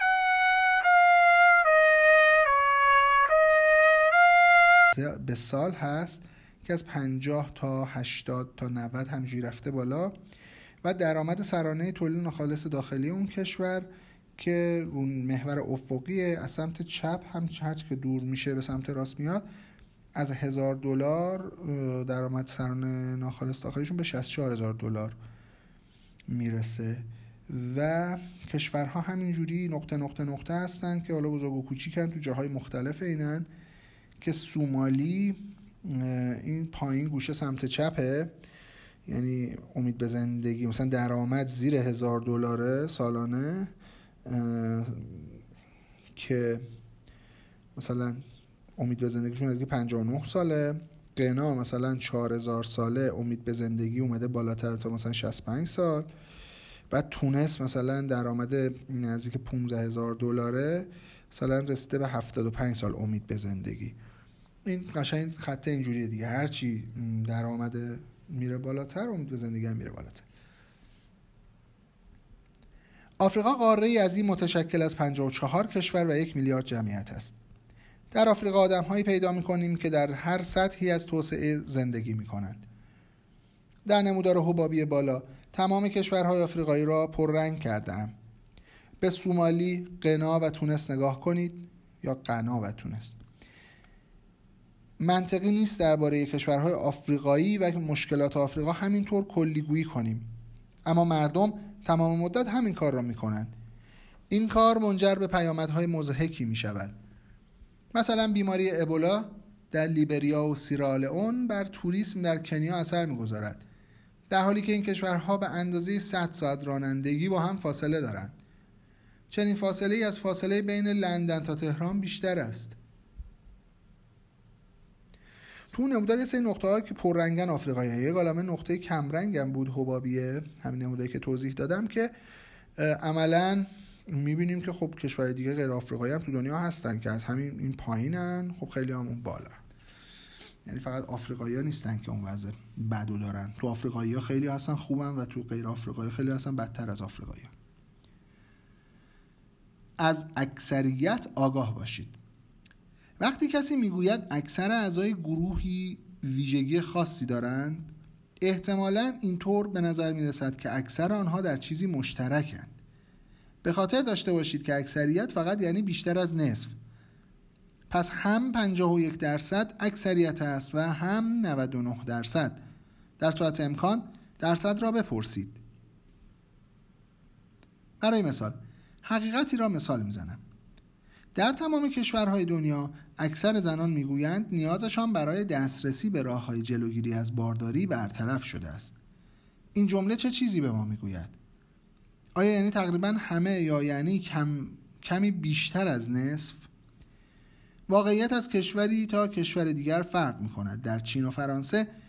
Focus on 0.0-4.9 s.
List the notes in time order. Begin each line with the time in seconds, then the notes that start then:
0.00 F#5
0.83 F5
1.64 D#5
2.45 C#5
3.29 D#5
4.11 F5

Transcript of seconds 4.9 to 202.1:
به سال هست که از 50 تا 80 تا 90 همجوری رفته بالا. و درآمد سرانه تولید ناخالص داخلی اون کشور که رو محور افقی از سمت چپ هم هرچ که دور میشه به سمت راست میاد از هزار دلار درآمد سرانه ناخالص داخلیشون به 64 هزار دلار می‌رسه. و کشورها همینجوری نقطه نقطه نقطه هستن که حالا بزرگ و کوچیکن تو جاهای مختلف اینن که سومالی این پایین گوشه سمت چپه. یعنی امید به زندگی مثلا درآمد زیر هزار دلاره سالانه که مثلا امید به زندگیشون از 59 ساله قنا مثلا 4000 ساله امید به زندگی اومده بالاتر تا مثلا 65 سال. بعد تونس مثلا درآمد نزدیک 15 هزار دلاره مثلا رسیده به 75 سال امید به زندگی. این قشنگ خط اینجوریه دیگه. هرچی درآمد میره بالاتر امید به زندگی هم میره بالاتر. آفریقا قاره از این متشکل از 54 کشور و یک میلیارد جمعیت است. در آفریقا آدم هایی پیدا می کنیم که در هر سطحی از توسعه زندگی می کنند در نمودار حبابی بالا تمام کشورهای آفریقایی را پررنگ کردم به سومالی، قنا و تونس نگاه کنید یا قنا و تونس. منطقی نیست درباره کشورهای آفریقایی و مشکلات آفریقا همینطور کلیگویی کنیم. اما مردم تمام مدت همین کار را می کنند این کار منجر به پیامدهای مزهکی می شود مثلا بیماری ابولا در لیبریا و سیرالئون بر توریسم در کنیا اثر می‌گذارد. در حالی که این کشورها به اندازه 100 ساعت رانندگی با هم فاصله دارند. چنین فاصله ای از فاصله بین لندن تا تهران بیشتر است. تو نمودار یه سری نقطه که پررنگن آفریقایی یک عالمه نقطه کمرنگم بود حبابیه همین نموداری که توضیح دادم که عملا می‌بینیم که خب کشورهای دیگه غیر آفریقایی هم تو دنیا هستن که از همین این پایینن. خب خیلی هم اون بالا. یعنی فقط آفریقایی ها نیستن که اون وضع بدو دارن. تو آفریقایی ها خیلی هستن خوبن و تو غیر آفریقایی خیلی هستن بدتر از آفریقایی ها. از اکثریت آگاه باشید. وقتی کسی می‌گوید اکثر اعضای گروهی ویژگی خاصی دارند احتمالا اینطور به نظر می رسد که اکثر آنها در چیزی مشترکند. به خاطر داشته باشید که اکثریت فقط یعنی بیشتر از نصف. پس هم 51 درصد اکثریت است و هم 99 درصد. در صورت امکان درصد را بپرسید. برای مثال حقیقتی را مثال می‌زنم. در تمام کشورهای دنیا اکثر زنان می‌گویند نیازشان برای دسترسی به راه های جلوگیری از بارداری برطرف شده است. این جمله چه چیزی به ما می‌گوید؟ آیا یعنی تقریبا همه یا یعنی کم، کمی بیشتر از نصف؟ واقعیت از کشوری تا کشور دیگر فرق می کند در چین و فرانسه